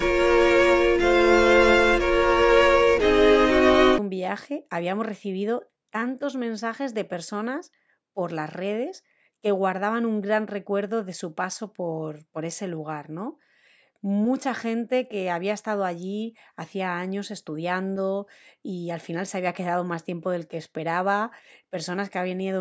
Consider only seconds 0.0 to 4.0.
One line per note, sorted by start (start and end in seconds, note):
0.00 0.99 A#3
0.00 2.99 F4
0.00 0.98 A#4
0.00 0.98 C#5
0.99 1.97 A3
0.99 2.00 C5
0.99 1.99 F5
1.97 2.97 A#3
1.97 2.99 A#4
1.97 2.99 C#5
2.99 3.98 C4
2.99 3.98 D#4
2.99 3.49 G#4
2.99 3.98 D#5
3.50 3.98 F#4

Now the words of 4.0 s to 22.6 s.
un viaje, habíamos recibido tantos mensajes de personas por las redes guardaban un gran recuerdo de su paso por, por ese lugar, ¿no? Mucha gente que había estado allí hacía años estudiando y al final se había quedado más tiempo del que esperaba, personas que habían ido